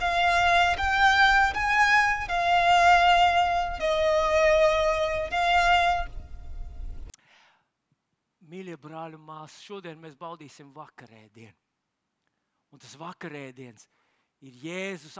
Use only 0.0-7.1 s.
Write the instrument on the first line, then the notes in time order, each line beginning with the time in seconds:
violin
0.00 F5
0.77 G5
1.54 G#5
2.28 F5
3.79 D#5
5.30 F5